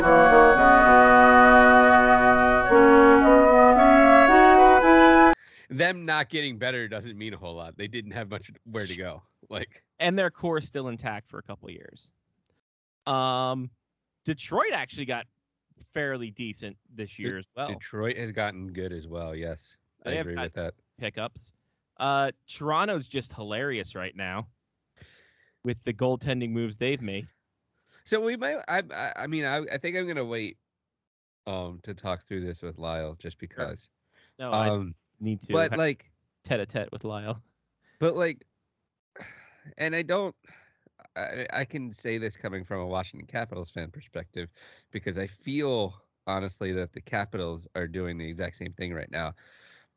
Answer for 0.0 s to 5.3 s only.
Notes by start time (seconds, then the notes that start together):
0.00 E3 A#3 F#4 C#5
0.29 D#3
0.54 C#3 B3 D#5
0.84 B2
2.64 A#3 C#4 C#5
3.21 B3 D#5
3.48 B3
3.74 C#4 C#5 E5
4.00 A#3
4.27 D#4 F#4 F#5
4.57 B4
4.81 E4 G#5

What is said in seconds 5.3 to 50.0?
them not getting better doesn't mean a whole lot. They didn't have much where to go. Like and their core is still intact for a couple of years. Um, Detroit actually got fairly decent this year as well. Detroit has gotten good as well. Yes. I They have agree with that. Pickups. Uh, Toronto's just hilarious right now with the goaltending moves they've made. So we might I I, I mean I, I think I'm gonna wait um to talk through this with Lyle just because. No, I Um need to but like tete a tete with Lyle. But like, and I don't. I, I can say this coming from a Washington Capitals fan perspective because I feel honestly that the Capitals are doing the exact same thing right now.